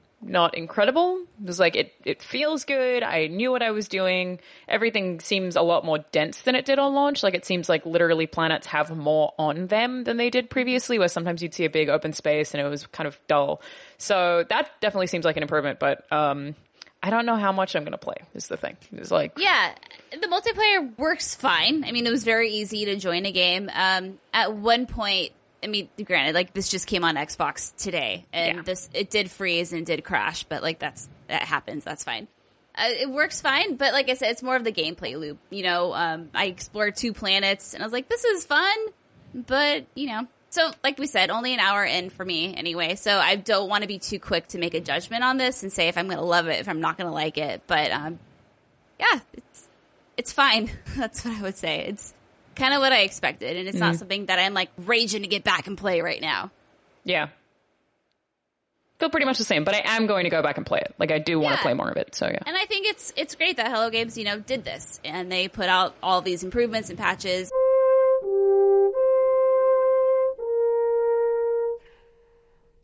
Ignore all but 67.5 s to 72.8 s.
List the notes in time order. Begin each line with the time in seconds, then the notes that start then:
67.50 C5
68.22 G4
68.93 C5
70.38 A#4